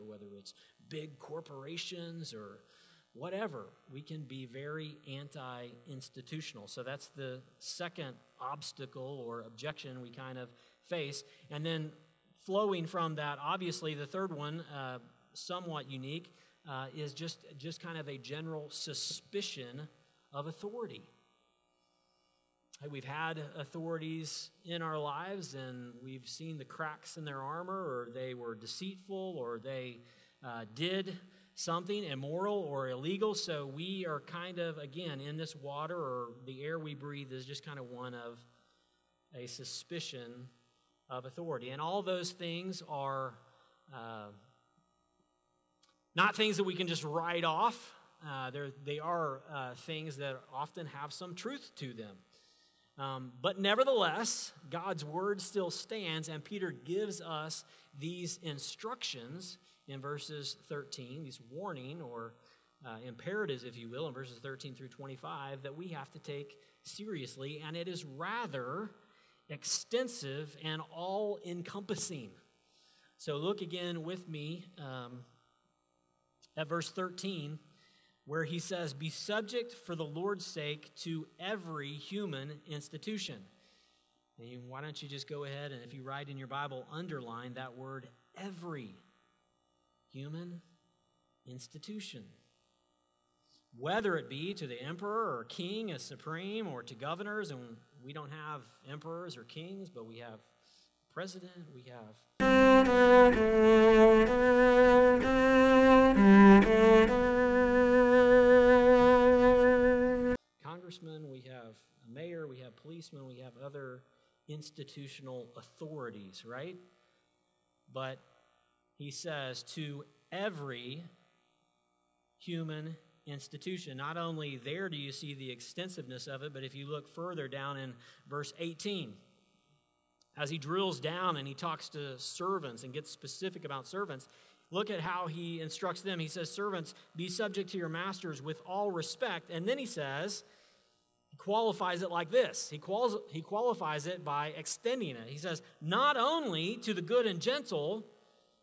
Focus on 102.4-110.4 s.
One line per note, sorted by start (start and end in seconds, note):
102.40 102.86 C4
102.86 103.32 B3
103.34 104.27 A3
104.27 105.20 B3
105.23 106.15 C4
106.15 106.62 G3
106.64 107.08 A3
107.08 110.36 B3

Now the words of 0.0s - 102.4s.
whether it's big corporations or whatever. We can be very anti institutional. So that's the second obstacle or objection we kind of face. And then flowing from that, obviously, the third one, uh, somewhat unique, uh, is just, just kind of a general suspicion of authority. We've had authorities in our lives and we've seen the cracks in their armor, or they were deceitful, or they uh, did something immoral or illegal. So we are kind of, again, in this water or the air we breathe is just kind of one of a suspicion of authority. And all those things are uh, not things that we can just write off. Uh, they are uh, things that often have some truth to them. Um, but nevertheless, God's word still stands, and Peter gives us these instructions in verses 13, these warning or uh, imperatives, if you will, in verses 13 through 25, that we have to take seriously, and it is rather extensive and all encompassing. So look again with me um, at verse 13, where he says, Be subject for the Lord's sake to every human institution. And why don't you just go ahead and, if you write in your Bible, underline that word every human institution. Whether it be to the emperor or king as supreme or to governors, and we don't have emperors or kings, but we have president, we have